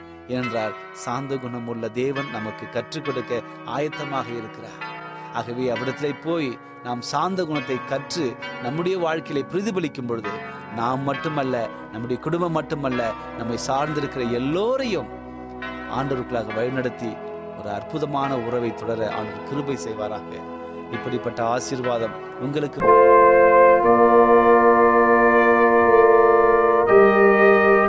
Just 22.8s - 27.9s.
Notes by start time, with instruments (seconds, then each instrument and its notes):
22.80 tuba A3, trombone F4, trumpet C5, horn C5
23.82 tuba A#3, horn A#4, trumpet D5
25.85 tuba A3
26.86 tuba G3, trombone G4, trumpet D#5